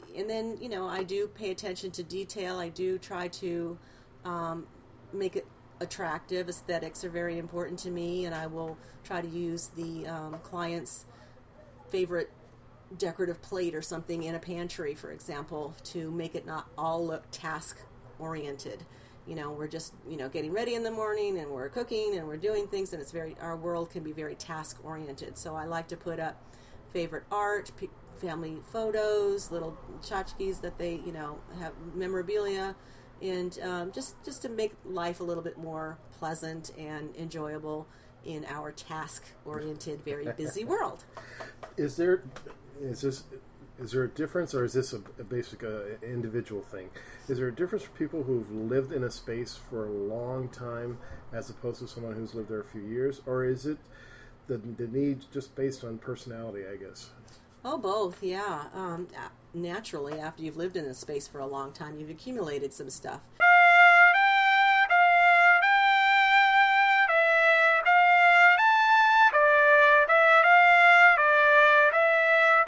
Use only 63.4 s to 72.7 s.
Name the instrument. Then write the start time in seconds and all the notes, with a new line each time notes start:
trumpet
63.40 F5
64.13 G5
64.89 F5
65.61 G5
67.08 E5
67.85 F5
68.58 A5
69.32 D5
70.08 E5
70.43 F5
71.17 D5
71.92 E5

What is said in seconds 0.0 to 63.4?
and then you know, I do pay attention to detail. I do try to um, make it attractive. Aesthetics are very important to me, and I will try to use the um, client's favorite decorative plate or something in a pantry, for example, to make it not all look task oriented. You know, we're just you know getting ready in the morning, and we're cooking, and we're doing things, and it's very our world can be very task oriented. So I like to put up favorite art, p- family photos, little tchotchkes that they you know have memorabilia, and um, just just to make life a little bit more pleasant and enjoyable in our task oriented, very busy world. Is there is this is there a difference, or is this a, a basic uh, individual thing? Is there a difference for people who've lived in a space for a long time as opposed to someone who's lived there a few years, or is it the the need just based on personality? I guess. Oh, both, yeah. Um, naturally, after you've lived in a space for a long time, you've accumulated some stuff,